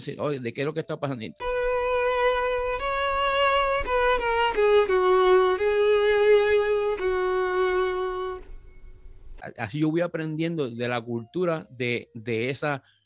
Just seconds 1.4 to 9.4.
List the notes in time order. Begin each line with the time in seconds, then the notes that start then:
1.40 B4
2.79 C#5
3.85 B4
4.19 A#4
4.55 G#4
4.88 F#4
5.58 G#4
6.99 F#4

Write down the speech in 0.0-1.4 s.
decir, ¿de qué es lo que está pasando?